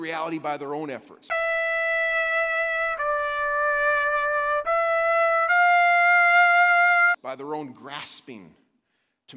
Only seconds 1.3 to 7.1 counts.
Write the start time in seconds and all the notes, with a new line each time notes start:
1.30 E5
2.98 D5
4.65 E5
5.48 F5